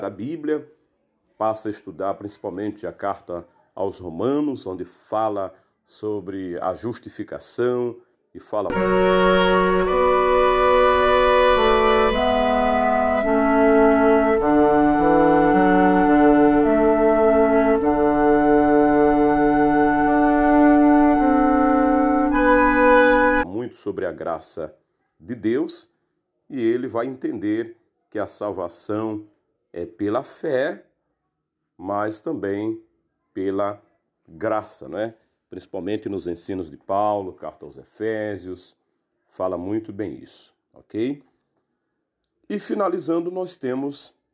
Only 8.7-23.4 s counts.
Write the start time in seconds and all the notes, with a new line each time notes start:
8.70 F#3 F#4 A#4 C#5
9.85 B3 B4 D5
11.55 A3
12.10 G#3 B3 E5
13.22 A3 C#4 A4
14.40 D3 D4 F#5
14.98 E3
15.53 F#3
16.06 D3
16.63 A3 E5
17.22 C#4
17.78 D3 D4 F#5
20.05 D4
21.18 C4
22.30 B3 B4 G#5